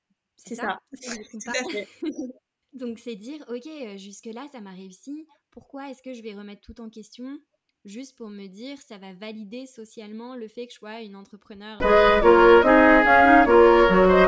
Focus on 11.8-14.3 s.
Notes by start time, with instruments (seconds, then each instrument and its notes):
11.80 bassoon G#3, clarinet G#4, oboe B4, flute D#5
12.21 bassoon A#3, clarinet F4, oboe A#4, flute C#5
12.62 bassoon C4, clarinet D#4, oboe G#4, flute D#5
13.02 clarinet C#4, bassoon C#4, flute F5
13.23 clarinet D#4
13.44 bassoon A#3, clarinet F4, oboe A#4, flute C#5
13.88 bassoon F#3, clarinet F#4
14.08 oboe C5, flute D#5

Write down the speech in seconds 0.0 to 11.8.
C'est ça, Donc, c'est dire, ok, euh, jusque-là, ça m'a réussi. Pourquoi est-ce que je vais remettre tout en question? Juste pour me dire, ça va valider socialement le fait que je sois une entrepreneur